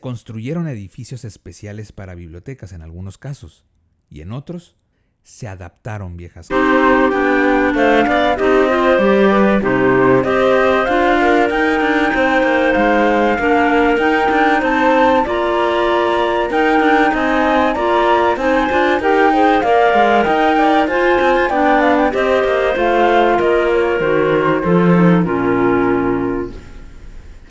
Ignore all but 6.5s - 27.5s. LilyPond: <<
  \new Staff \with { instrumentName = "flute" } { \time 4/4 \tempo 4 = 96 c''4 g''4 f''4 dis''4 | d''4 c''4 dis''4 f''4 | g''2 f''2 | g''4 a''4 ais''2 |
g''4 gis''4 ais''4 gis''4 | g''4 f''4 g''4 gis''4 | g''8 f''16 g''16 dis''4 f''4 dis''8 cis''8 | c''2 ais'2 | }
  \new Staff \with { instrumentName = "clarinet" } { \time 4/4 g'2 c''8 d''8 g'8 c''8~ | c''8 b'8 g'4 c''4. ais'8~ | ais'4 c''2 ais'4~ | ais'4 c''4 d''2 |
ais'4 dis''4 d''4 c''4 | ais'8 c''8 d''4 dis''8 d''8 c''4 | d''4 c''2 ais'4~ | ais'4 a'4 f'2 | }
  \new Staff \with { instrumentName = "clarinet" } { \time 4/4 dis'4 d'2 dis'8 f'8 | g'4 dis'4 g'4 f'4 | dis'2. d'4 | dis'2 f'2 |
dis'2 f'4 dis'8 f'8 | g'8 gis'8 ais'2 f'4 | d'4 g'4 f'2 | fis'4 f'8 dis'8 cis'2 | }
  \new Staff \with { instrumentName = "cello" } { \time 4/4 c'4 b4 a8 b8 c'4 | g4 c4 c'4 d'4 | dis'8 d'8 c'8 ais8 gis4 ais4 | dis'8 d'8 c'4 ais2 |
dis'8 d'8 c'4 ais4 c'8 d'8 | dis'4 ais8 gis8 dis'4 f'8 c'16 f'16 | b4 c'8 ais8 a4 ais4 | dis4 f4 ais,2 | }
>>